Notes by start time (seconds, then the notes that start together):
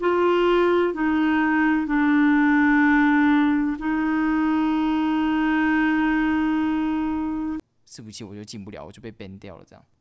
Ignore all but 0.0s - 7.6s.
0.00 F4
0.93 D#4
1.86 D4
3.78 D#4